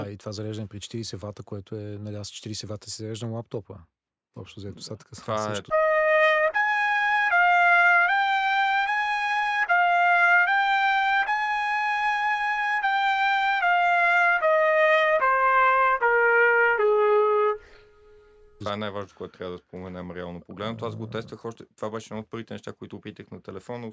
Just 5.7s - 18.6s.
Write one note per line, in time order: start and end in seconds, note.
5.70 6.49 D#5
6.53 7.30 G#5
7.30 8.08 F5
8.08 8.86 G5
8.86 9.65 G#5
9.68 10.47 F5
10.47 11.26 G5
11.26 12.82 G#5
12.82 13.61 G5
13.61 14.40 F5
14.41 15.20 D#5
15.20 15.99 C5
16.01 16.78 A#4
16.78 17.57 G#4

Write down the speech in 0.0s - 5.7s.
Да, и това зареждане при 40 вата, което е, нали, аз 40 вата си зареждам лаптопа. Общо взето сега така Това е, също.